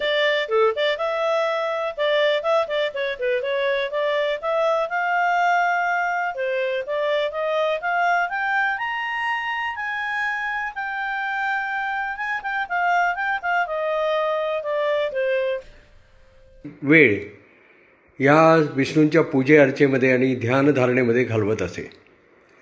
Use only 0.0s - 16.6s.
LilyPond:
\new Staff \with { instrumentName = "clarinet" } { \time 4/4 \tempo 4 = 123 d''4 a'8 d''8 e''2 | d''4 e''8 d''8 cis''8 b'8 cis''4 | d''4 e''4 f''2~ | f''4 c''4 d''4 dis''4 |
f''4 g''4 ais''2 | gis''2 g''2~ | g''4 gis''8 g''8 f''4 g''8 f''8 | dis''2 d''4 c''4 | }